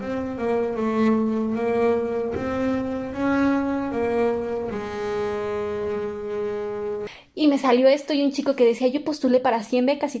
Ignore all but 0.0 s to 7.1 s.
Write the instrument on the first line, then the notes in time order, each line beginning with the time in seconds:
double bass
0.00 C4
0.38 A#3
0.76 A3
1.55 A#3
2.34 C4
3.13 C#4
3.91 A#3
4.70 G#3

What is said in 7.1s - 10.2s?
y me salió esto y un chico que decía, yo postulé para 100 becas y